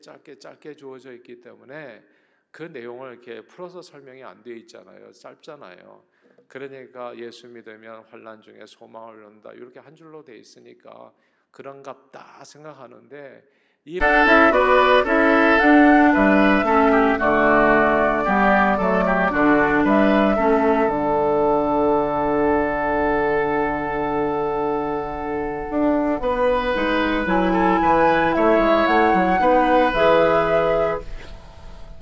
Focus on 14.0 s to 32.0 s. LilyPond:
<<
  \new Staff \with { instrumentName = "flute" } { \time 4/4 \tempo 4 = 113 fis''8 e''8 d''4 e''4 fis''4 | e''2 d''2~ | d''2. e''4~ | e''4 fis''2.~ |
fis''1~ | fis''1~ | fis''4 gis''2 e''4 | fis''2 e''2 | }
  \new Staff \with { instrumentName = "oboe" } { \time 4/4 a'4 b'4 a'2 | b'4 a'8 g'8 fis'2 | g'4 a'8 g'8 fis'4 b'4 | a'1~ |
a'1~ | a'2. b'4~ | b'4. a'8 b'4 cis''4~ | cis''4 b'2. | }
  \new Staff \with { instrumentName = "clarinet" } { \time 4/4 d'8 e'8 fis'4 e'4 d'4~ | d'4 cis'4 a2 | b4 a4 d'2 | cis'4 d'2.~ |
d'1~ | d'1 | dis'4 e'2.~ | e'4 dis'4 gis'2 | }
  \new Staff \with { instrumentName = "bassoon" } { \time 4/4 d'8 cis'8 b4 cis'4 d'4 | g4 a4 d2 | g4 fis4 d4 g4 | a4 d2.~ |
d1~ | d2 d'4 b4 | gis4 fis4 e4 a8 gis8 | a8 fis8 b4 e2 | }
>>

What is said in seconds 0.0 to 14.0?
짧게 짧게 주어져 있기 때문에 그 내용을 이렇게 풀어서 설명이 안 되어 있잖아요. 짧잖아요. 그러니까 예수 믿으면 환란 중에 소망을 얻는다 이렇게 한 줄로 되어 있으니까 그런갑다 생각하는데 이